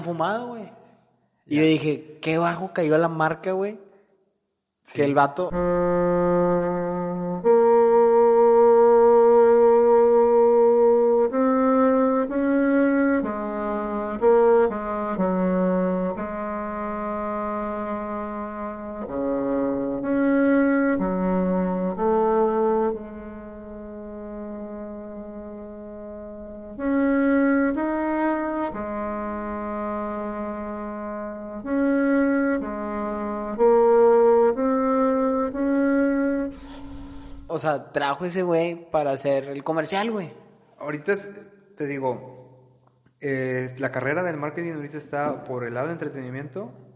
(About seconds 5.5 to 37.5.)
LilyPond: \new Staff \with { instrumentName = "bassoon" } { \time 4/4 \tempo 4 = 62 f2 ais2~ | ais2 c'4 cis'4 | gis4 ais8 gis8 fis4 gis4~ | gis2 cis4 cis'4 |
fis4 a4 gis2~ | gis2 cis'4 dis'4 | gis2. cis'4 | gis4 ais4 c'4 cis'4 | }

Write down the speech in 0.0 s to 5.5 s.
fumado, güey. Y yo dije, qué bajo cayó la marca, güey. Que el vato,